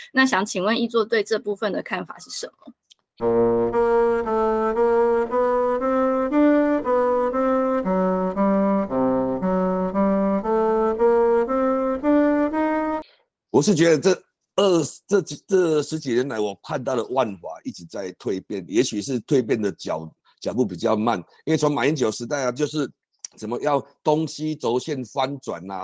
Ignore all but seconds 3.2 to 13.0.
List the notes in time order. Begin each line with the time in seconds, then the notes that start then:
3.20 A#2
3.71 A#3
4.24 A3
4.74 A#3
5.29 B3
5.79 C4
6.30 D4
6.84 B3
7.31 C4
7.84 F#3
8.34 G3
8.88 C3
9.41 F#3
9.92 G3
10.42 A3
10.98 A#3
11.46 C4
12.02 D4
12.51 D#4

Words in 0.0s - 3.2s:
那想请问易座对这部分的看法是什么？